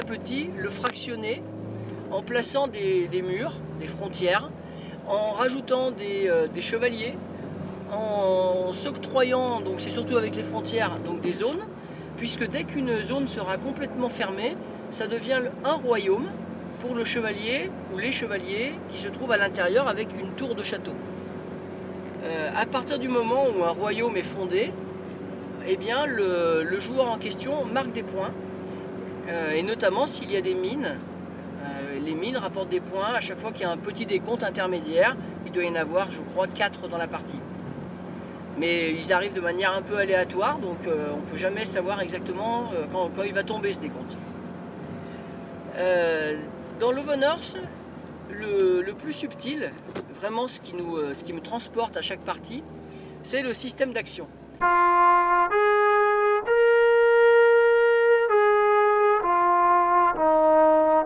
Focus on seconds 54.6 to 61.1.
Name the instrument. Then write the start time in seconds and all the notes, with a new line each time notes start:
trombone
54.60 F4
55.50 G#4
56.46 A#4
58.29 G#4
59.22 F4
60.15 D#4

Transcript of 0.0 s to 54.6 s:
petit le fractionner en plaçant des, murs, des frontières, en rajoutant des, euh, chevaliers, en s'octroyant, donc c'est surtout avec les frontières, donc des zones, puisque dès qu'une zone sera complètement fermée, ça devient un royaume pour le chevalier ou les chevaliers qui se trouvent à l'intérieur avec une tour de château. Euh, à partir du moment où un royaume est fondé, eh bien le joueur en question marque des points euh, et notamment s'il y a des mines. Euh, les mines rapportent des points à chaque fois qu'il y a un petit décompte intermédiaire. Il doit y en avoir, je crois, 4 dans la partie. Mais ils arrivent de manière un peu aléatoire, donc euh, on ne peut jamais savoir exactement quand, il va tomber ce décompte. dans l'Oven le, le, plus subtil, vraiment ce qui, nous, ce qui me transporte à chaque partie, c'est le système d'action.